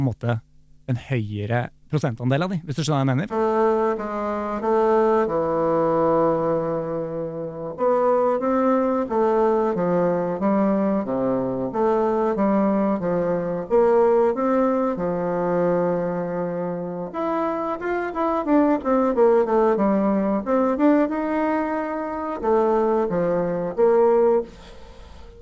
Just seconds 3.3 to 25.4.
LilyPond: \new Staff \with { instrumentName = "bassoon" } { \time 4/4 \tempo 4 = 91 a4 gis4 a4 e4~ | e2~ e8. b4 c'16~ | c'8. a4 f4 g4 c16~ | c8. a4 g4 f4 ais16~ |
ais8. c'4 f2~ f16~ | f4 e'4 f'8 e'8 d'8 c'8 | ais8 a8 g4 c'8 d'8 dis'4~ | dis'4 a4 f4 ais4 | }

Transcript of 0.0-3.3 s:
en måte en høyere prosentandel av de, hvis du skjønner hva jeg mener?